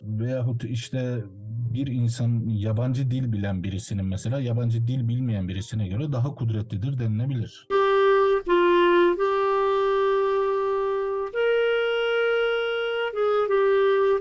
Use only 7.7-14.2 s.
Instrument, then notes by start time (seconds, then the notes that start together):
clarinet
7.70 G4
8.46 F4
9.16 G4
11.33 A#4
13.12 G#4
13.48 G4